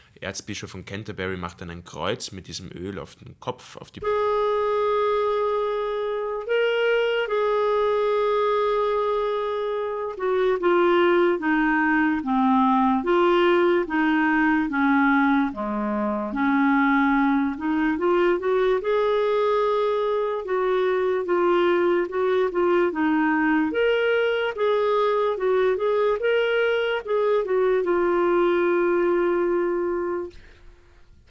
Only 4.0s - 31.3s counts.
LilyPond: \new Staff \with { instrumentName = "clarinet" } { \time 4/4 \tempo 4 = 73 gis'2. ais'4 | gis'2.~ gis'8 fis'8 | f'4 dis'4 c'4 f'4 | dis'4 cis'4 gis4 cis'4~ |
cis'8 dis'8 f'8 fis'8 gis'2 | fis'4 f'4 fis'8 f'8 dis'4 | ais'4 gis'4 fis'8 gis'8 ais'4 | gis'8 fis'8 f'2. | }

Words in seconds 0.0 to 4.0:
Erzbischof von Canterbury macht dann ein Kreuz mit diesem Öl auf den Kopf, auf die